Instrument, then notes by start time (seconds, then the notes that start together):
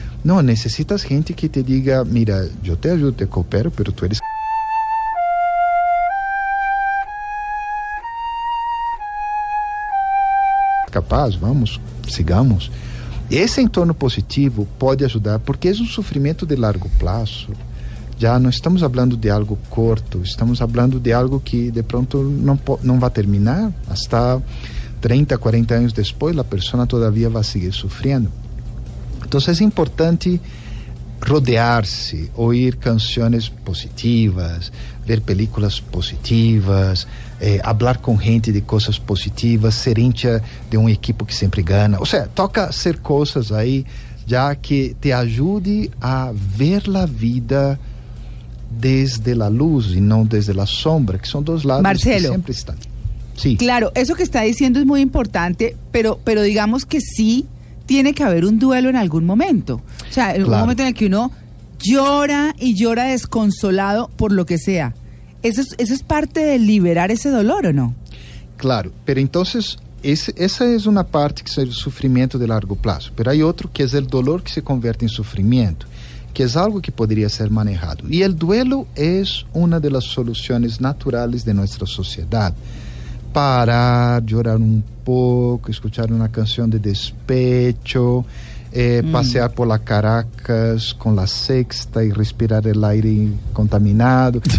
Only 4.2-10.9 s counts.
flute
4.20 A5
5.15 F5
6.09 G5
7.05 G#5
8.01 A#5
8.98 G#5
9.91 G5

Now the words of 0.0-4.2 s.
Não, necessitas gente que te diga, mira, eu te ajudo, te coopero, pero tu eres